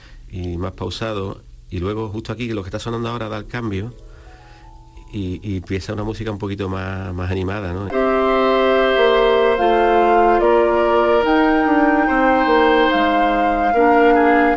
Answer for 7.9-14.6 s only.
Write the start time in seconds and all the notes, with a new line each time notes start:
7.90 C4 G4 C5 E5
8.96 A#3
9.57 A3 F4 F5
10.39 A#3 A#4 D5
11.21 D#4 G5
11.65 D4
12.06 C4 C5
12.46 A#3
12.91 G#3 F5
13.72 A#3 D4 A#4
14.14 G#4